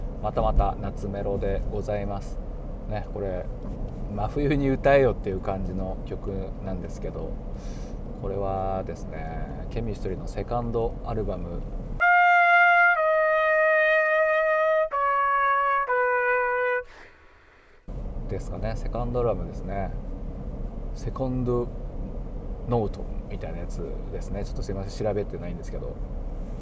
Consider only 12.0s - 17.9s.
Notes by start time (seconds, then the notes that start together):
12.00 F5
12.95 D#5
14.91 C#5
15.87 B4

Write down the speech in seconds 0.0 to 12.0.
またまた夏メロでございます。ねこれ真冬に歌えよっていう感じの曲なんですけどこれはですねケミストリーのセカンドアルバム